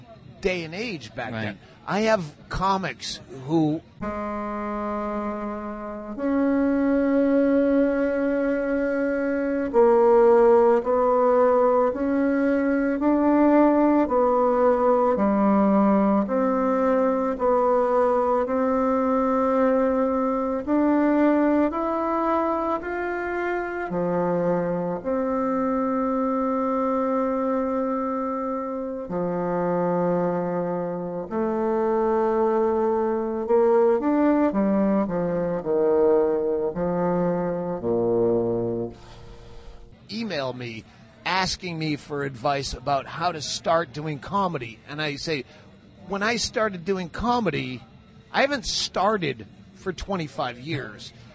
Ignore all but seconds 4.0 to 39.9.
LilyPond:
\new Staff \with { instrumentName = "bassoon" } { \time 4/4 \tempo 4 = 55 gis2 cis'2~ | cis'4~ cis'16 ais4 b4 cis'8.~ | cis'16 d'4 b4 g4 c'8.~ | c'16 b4 c'2 d'8.~ |
d'16 e'4 f'4 f4 c'8.~ | c'2. f4~ | f4 a2 ais8 d'8 | g8 f8 dis4 f4 ais,4 | }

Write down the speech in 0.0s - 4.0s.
day and age back Right. then. I have comics who